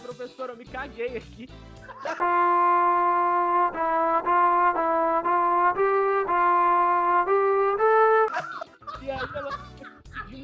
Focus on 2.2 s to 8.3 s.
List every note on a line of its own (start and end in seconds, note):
2.20 3.73 F4
3.73 4.24 E4
4.25 4.75 F4
4.75 5.24 E4
5.24 5.75 F4
5.75 6.26 G4
6.27 7.26 F4
7.26 7.77 G4
7.78 8.28 A4